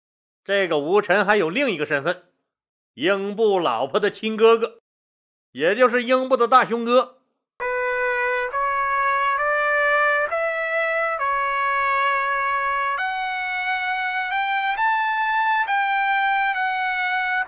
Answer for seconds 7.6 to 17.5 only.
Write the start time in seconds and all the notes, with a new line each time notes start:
7.60 B4
8.52 C#5
9.37 D5
10.30 E5
11.18 C#5
12.97 F#5
14.31 G5
14.76 A5
15.67 G5
16.54 F#5